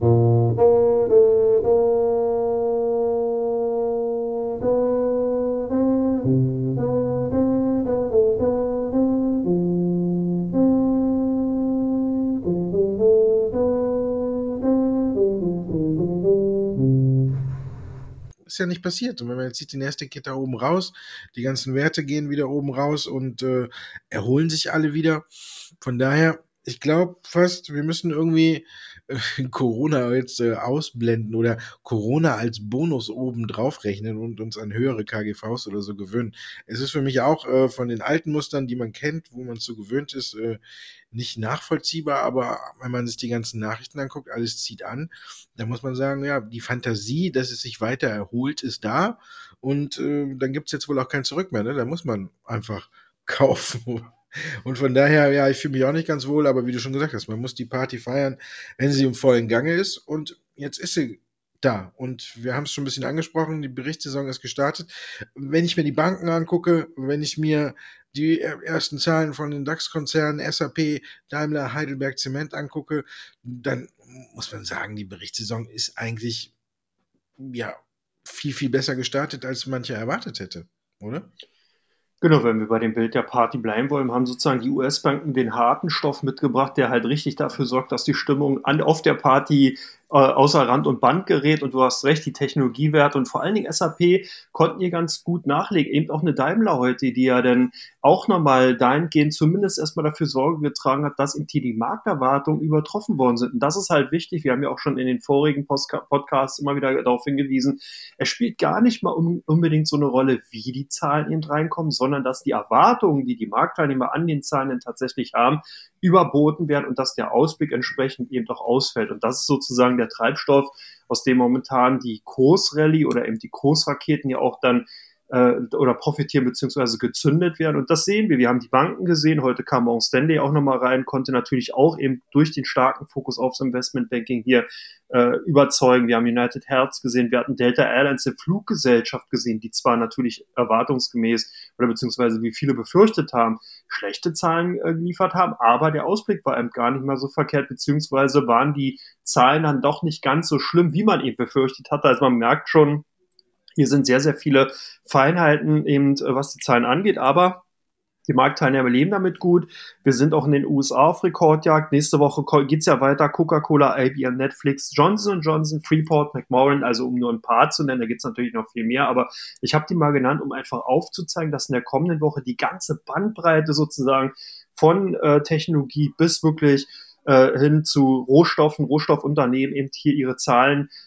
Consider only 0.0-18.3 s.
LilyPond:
\new Staff \with { instrumentName = "tuba" } { \time 4/4 \tempo 4 = 111 ais,4 ais4 a4 ais4~ | ais1~ | ais8 b2 c'4 c8~ | c8 b4 c'4 b8 a8 b8~ |
b8 c'4 f2 c'8~ | c'2. f8 g8 | a4 b2 c'4 | g8 f8 dis8 f8 g4 c4 | }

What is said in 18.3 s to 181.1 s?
ist ja nicht passiert. Und wenn man jetzt sieht, die Nasdaq geht da oben raus, die ganzen Werte gehen wieder oben raus und äh, erholen sich alle wieder. Von daher, ich glaube fast, wir müssen irgendwie Corona jetzt äh, ausblenden oder Corona als Bonus oben drauf rechnen und uns an höhere KGVs oder so gewöhnen. Es ist für mich auch äh, von den alten Mustern, die man kennt, wo man so gewöhnt ist, äh, nicht nachvollziehbar, aber wenn man sich die ganzen Nachrichten anguckt, alles zieht an, dann muss man sagen, ja, die Fantasie, dass es sich weiter erholt, ist da und äh, dann gibt's jetzt wohl auch kein Zurück mehr. Ne? Da muss man einfach kaufen. Und von daher, ja, ich fühle mich auch nicht ganz wohl, aber wie du schon gesagt hast, man muss die Party feiern, wenn sie im vollen Gange ist. Und jetzt ist sie da. Und wir haben es schon ein bisschen angesprochen, die Berichtssaison ist gestartet. Wenn ich mir die Banken angucke, wenn ich mir die ersten Zahlen von den DAX-Konzernen, SAP, Daimler, Heidelberg Zement angucke, dann muss man sagen, die Berichtssaison ist eigentlich ja viel, viel besser gestartet, als mancher erwartet hätte, oder? Genau, wenn wir bei dem Bild der Party bleiben wollen, haben sozusagen die US-Banken den harten Stoff mitgebracht, der halt richtig dafür sorgt, dass die Stimmung an, auf der Party außer Rand und Band gerät und du hast recht, die Technologiewerte und vor allen Dingen SAP konnten hier ganz gut nachlegen. Eben auch eine Daimler heute, die ja dann auch nochmal dahingehend zumindest erstmal dafür Sorge getragen hat, dass eben die Markterwartungen übertroffen worden sind. Und das ist halt wichtig. Wir haben ja auch schon in den vorigen Podcasts immer wieder darauf hingewiesen. Es spielt gar nicht mal unbedingt so eine Rolle, wie die Zahlen eben reinkommen, sondern dass die Erwartungen, die die Marktteilnehmer an den Zahlen tatsächlich haben, überboten werden und dass der Ausblick entsprechend eben doch ausfällt. Und das ist sozusagen der Treibstoff, aus dem momentan die Kursrallye oder eben die Kursraketen ja auch dann äh, oder profitieren beziehungsweise gezündet werden. Und das sehen wir. Wir haben die Banken gesehen. Heute kam Morgan Stanley auch nochmal rein, konnte natürlich auch eben durch den starken Fokus aufs Investmentbanking hier äh, überzeugen. Wir haben United Health gesehen. Wir hatten Delta Airlines, eine Fluggesellschaft gesehen, die zwar natürlich erwartungsgemäß oder beziehungsweise wie viele befürchtet haben, schlechte Zahlen äh, geliefert haben, aber der Ausblick war eben gar nicht mal so verkehrt, beziehungsweise waren die Zahlen dann doch nicht ganz so schlimm, wie man eben befürchtet hatte. Also man merkt schon, hier sind sehr, sehr viele Feinheiten eben, äh, was die Zahlen angeht, aber die Marktteilnehmer leben damit gut. Wir sind auch in den USA auf Rekordjagd. Nächste Woche geht's ja weiter. Coca-Cola, IBM, Netflix, Johnson Johnson, Freeport, McMoran, also um nur ein paar zu nennen. Da gibt's natürlich noch viel mehr. Aber ich habe die mal genannt, um einfach aufzuzeigen, dass in der kommenden Woche die ganze Bandbreite sozusagen von äh, Technologie bis wirklich äh, hin zu Rohstoffen, Rohstoffunternehmen eben hier ihre Zahlen,